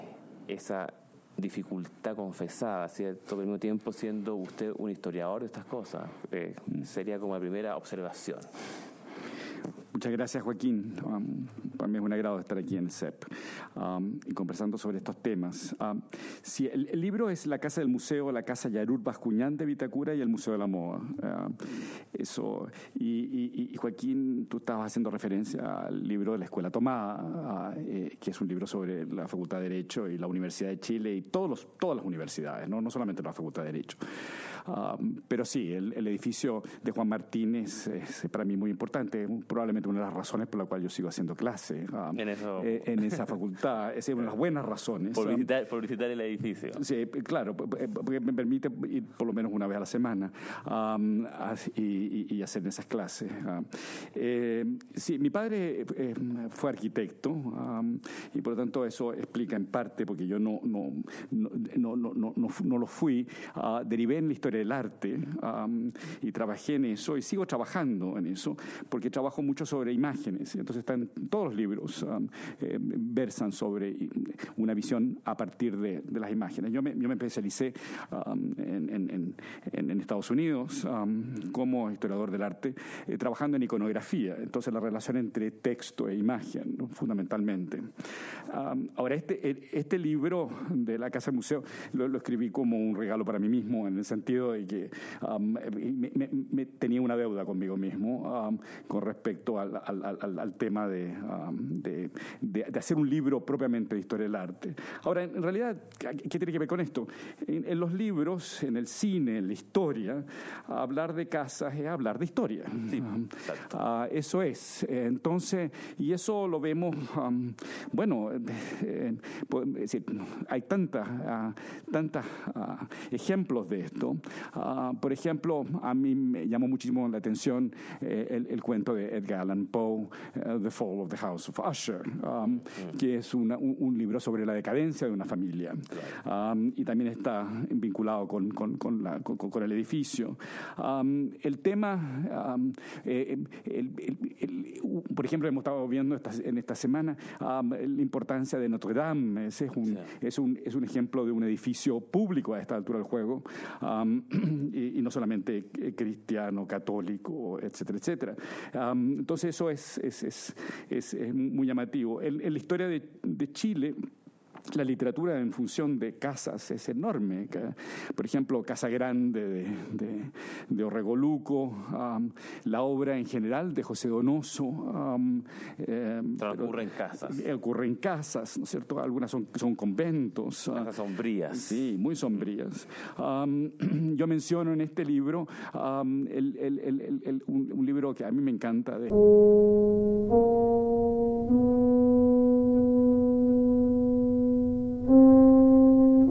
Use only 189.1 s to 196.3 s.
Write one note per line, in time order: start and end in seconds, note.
189.10 190.29 G#3
190.29 191.48 A#3
191.48 195.07 B3
195.07 196.27 C4